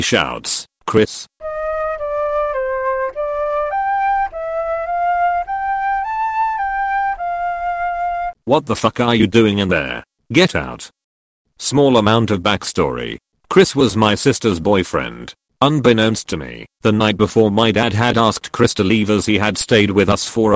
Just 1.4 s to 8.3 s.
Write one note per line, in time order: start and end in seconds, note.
1.40 1.98 D#5
1.98 2.53 D5
2.53 3.11 C5
3.15 3.70 D5
3.70 4.28 G5
4.32 4.86 E5
4.86 5.43 F5
5.46 6.04 G5
6.04 6.57 A5
6.57 7.15 G5
7.17 8.33 F5